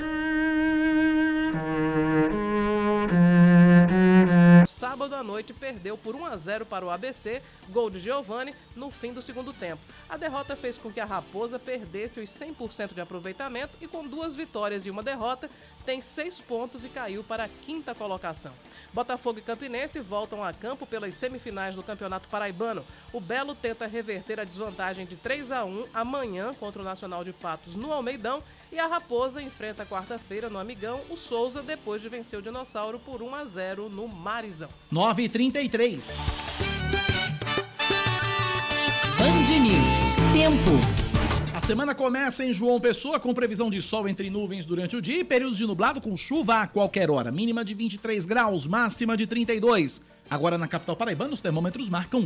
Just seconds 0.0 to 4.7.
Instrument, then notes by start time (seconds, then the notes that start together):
cello
0.00 D#4
1.53 D#3
2.30 G#3
3.10 F3
3.89 F#3
4.27 F3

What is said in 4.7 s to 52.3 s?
sábado à noite, perdeu por 1 a 0 para o ABC, gol de Giovani, no fim do segundo tempo. A derrota fez com que a Raposa perdesse os 100% de aproveitamento e, com duas vitórias e uma derrota, tem seis pontos e caiu para a quinta colocação. Botafogo e Campinense voltam a campo pelas semifinais do Campeonato Paraibano. O Belo tenta reverter a desvantagem de 3 a 1 amanhã contra o Nacional de Patos no Almeidão e a Raposa enfrenta quarta-feira no Amigão o Souza depois de vencer o Dinossauro por 1 a 0 no Marizão. 9 e 33 Band News. Tempo. A semana começa em João Pessoa com previsão de sol entre nuvens durante o dia e períodos de nublado com chuva a qualquer hora. Mínima de 23 graus, máxima de 32. Agora na capital paraibana os termômetros marcam